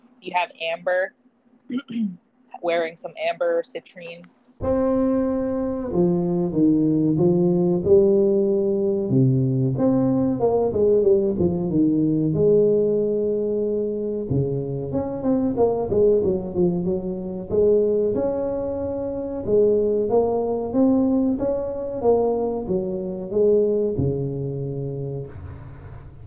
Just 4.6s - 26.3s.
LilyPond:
\new Staff \with { instrumentName = "tuba" } { \time 4/4 \tempo 4 = 93 c'2 f4 dis4 | f4 g2 c4 | c'4 ais8 gis8 g8 f8 dis4 | gis2. cis4 |
cis'8 c'8 ais8 gis8 fis8 f8 fis4 | gis4 cis'2 gis4 | ais4 c'4 cis'4 ais4 | fis4 gis4 cis2 | }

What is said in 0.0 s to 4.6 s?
You have amber, wearing some amber citrine